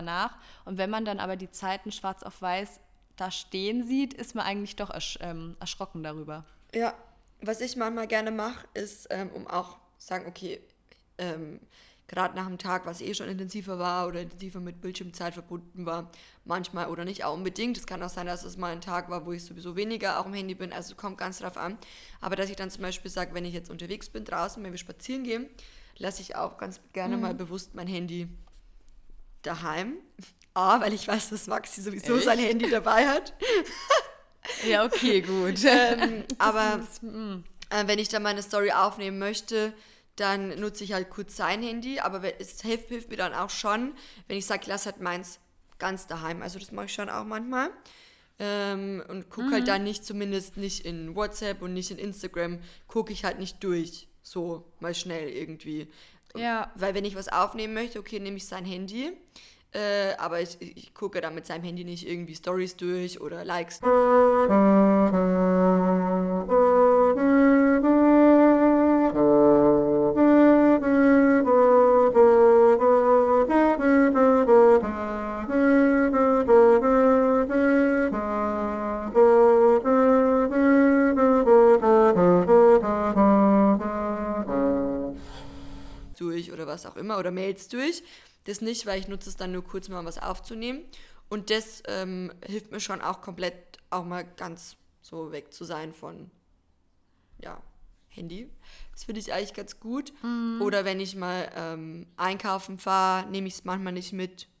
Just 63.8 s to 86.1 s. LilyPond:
\new Staff \with { instrumentName = "bassoon" } { \time 4/4 \tempo 4 = 90 b4 g4 fis2 | b4 cis'4 d'2 | d4. d'4 cis'4 b8~ | b8 ais4 b4 dis'8 cis'8 c'8 |
ais8 gis4 cis'4 c'8 ais8 c'8~ | c'8 cis'4 gis4. ais4 | c'4 cis'4 c'8 ais8 a8 f8 | ais8 gis8 g4 gis4 cis4 | }